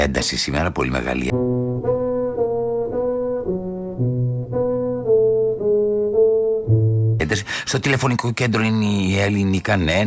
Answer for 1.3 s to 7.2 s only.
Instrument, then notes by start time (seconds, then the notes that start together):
tuba
1.30 B2
1.83 B3
2.37 A#3
2.91 B3
3.46 F#3
3.98 B2
4.52 B3
5.04 A3
5.59 G#3
6.12 A3
6.66 A2